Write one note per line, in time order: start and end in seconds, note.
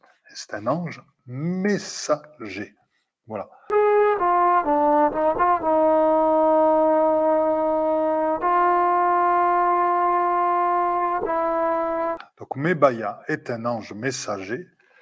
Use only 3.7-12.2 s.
3.70 4.17 G#4
4.19 4.64 F4
4.64 5.11 D4
5.11 5.35 D#4
5.37 5.61 F4
5.61 8.41 D#4
8.41 11.22 F4
11.25 12.17 E4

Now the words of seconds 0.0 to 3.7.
c'est un ange messager. Voilà.